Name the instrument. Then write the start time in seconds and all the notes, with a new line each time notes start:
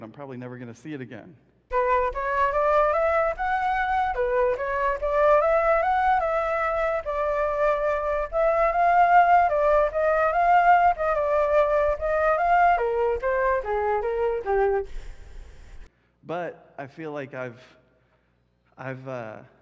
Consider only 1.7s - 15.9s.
flute
1.71 B4
2.14 C#5
2.52 D5
2.93 E5
3.36 F#5
4.15 B4
4.57 C#5
5.01 D5
5.41 E5
5.82 F#5
6.20 E5
7.05 D5
8.31 E5
8.72 F5
9.49 D5
9.92 D#5
10.32 F5
10.96 D#5
11.14 D5
11.99 D#5
12.37 F5
12.77 A#4
13.21 C5
13.63 G#4
14.01 A#4
14.45 G4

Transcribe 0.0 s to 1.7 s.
I'm probably never going to see it again.